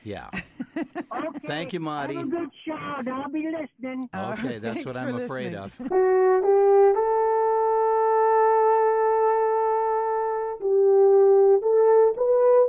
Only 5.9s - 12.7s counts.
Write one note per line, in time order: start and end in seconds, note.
5.90 6.42 F#4
6.42 6.94 G4
6.94 10.60 A4
10.60 11.62 G4
11.62 12.14 A4
12.16 12.68 B4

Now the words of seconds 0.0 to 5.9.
yeah. Okay. Thank you, Marty. Have a good shout. I'll be listening. Okay, that's what I'm for afraid listening.